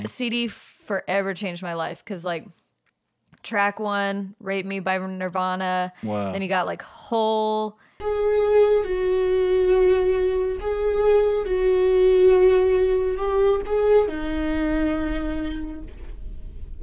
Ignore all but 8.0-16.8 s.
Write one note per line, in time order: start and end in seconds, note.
8.00 8.84 G#4
8.84 10.58 F#4
10.60 11.45 G#4
11.45 13.17 F#4
13.17 13.60 G4
13.66 14.08 G#4
14.08 15.81 D#4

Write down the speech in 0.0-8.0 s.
CD forever changed my life because, like, track one, Rape Me by Nirvana. Whoa. Then you got like whole